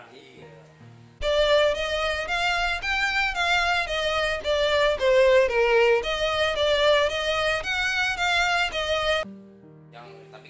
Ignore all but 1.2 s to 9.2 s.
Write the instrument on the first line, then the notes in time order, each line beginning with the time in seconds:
violin
1.22 D5
1.74 D#5
2.27 F5
2.82 G5
3.34 F5
3.86 D#5
4.43 D5
4.99 C5
5.48 A#4
6.03 D#5
6.55 D5
7.09 D#5
7.63 F#5
8.16 F5
8.71 D#5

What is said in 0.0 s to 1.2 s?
iya.